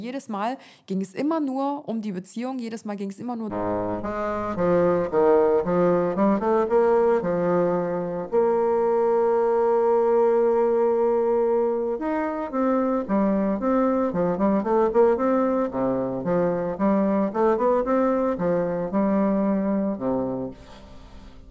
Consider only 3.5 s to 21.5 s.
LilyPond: \new Staff \with { instrumentName = "bassoon" } { \time 4/4 \tempo 4 = 113 gis,4 gis4 f4 dis4 | f4 g8 a8 ais4 f4~ | f4 ais2.~ | ais1 |
dis'4 c'4 g4 c'4 | f8 g8 a8 ais8 c'4 c4 | f4 g4 a8 b8 c'4 | f4 g2 c4 | }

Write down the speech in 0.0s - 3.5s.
Jedes Mal ging es immer nur um die Beziehung, jedes Mal ging es immer nur